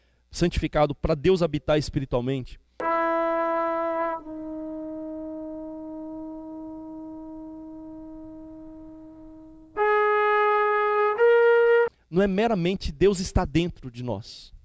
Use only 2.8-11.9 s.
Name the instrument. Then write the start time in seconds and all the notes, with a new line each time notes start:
trombone
2.80 E4
4.18 D#4
9.76 G#4
11.17 A#4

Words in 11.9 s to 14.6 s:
não é meramente Deus estar dentro de nós.